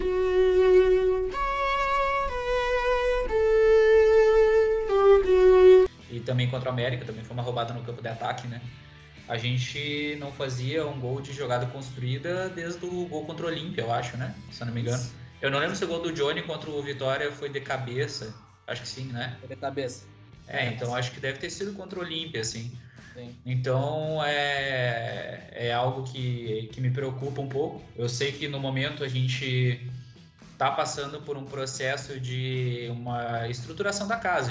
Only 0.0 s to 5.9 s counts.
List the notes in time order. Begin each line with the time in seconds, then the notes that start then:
0.00 F#4
1.32 C#5
2.29 B4
3.28 A4
4.89 G4
5.24 F#4